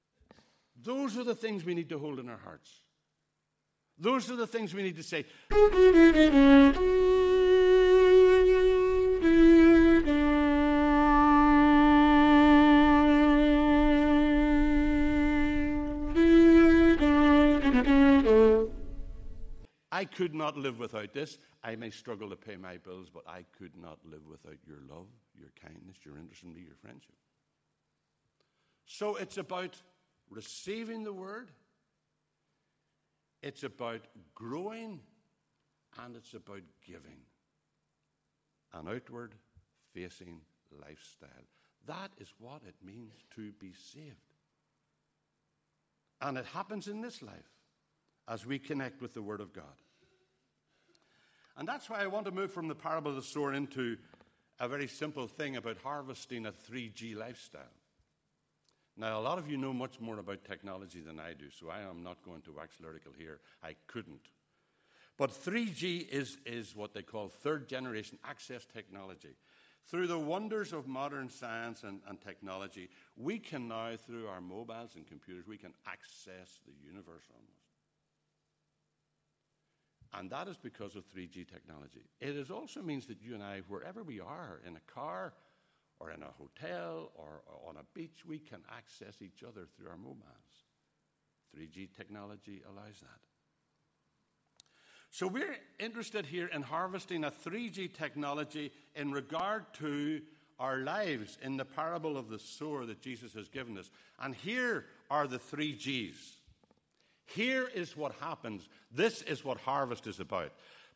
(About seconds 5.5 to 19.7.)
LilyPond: \new Staff \with { instrumentName = "viola" } { \time 4/4 \tempo 4 = 146 gis'8 fis'8 e'8 dis'8 cis'4 fis'4~ | fis'1~ | fis'4 e'2 d'4~ | d'1~ |
d'1~ | d'1~ | d'2 e'2 | d'4. cis'16 b16 cis'4 a4 | }